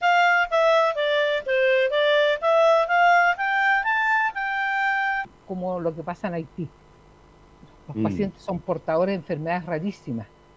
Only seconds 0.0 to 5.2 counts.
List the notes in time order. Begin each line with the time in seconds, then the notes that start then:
0.01 F5
0.50 E5
0.95 D5
1.46 C5
1.90 D5
2.41 E5
2.87 F5
3.36 G5
3.83 A5
4.34 G5